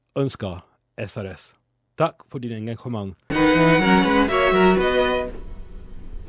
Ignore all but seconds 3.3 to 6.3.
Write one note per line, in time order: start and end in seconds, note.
3.30 3.54 D#3
3.30 3.81 D#4
3.30 3.81 B4
3.30 4.27 F#5
3.54 3.79 E3
3.79 4.03 F#3
3.79 4.28 C#4
3.79 4.03 A#4
4.03 4.28 G#3
4.03 4.28 B4
4.27 4.51 A#3
4.27 5.26 F#4
4.27 4.53 C#5
4.27 4.77 E5
4.51 4.75 F#3
4.51 4.77 A#4
4.77 5.27 B3
4.77 5.26 B4
4.77 5.29 D#5